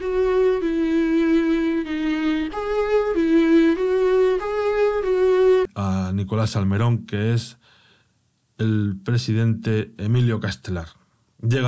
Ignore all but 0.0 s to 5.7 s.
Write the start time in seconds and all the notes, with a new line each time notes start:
0.00 F#4
0.61 E4
1.85 D#4
2.52 G#4
3.14 E4
3.76 F#4
4.39 G#4
5.02 F#4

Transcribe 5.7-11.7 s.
a Nicolás Almerón, que es el presidente Emilio Castelar. Llega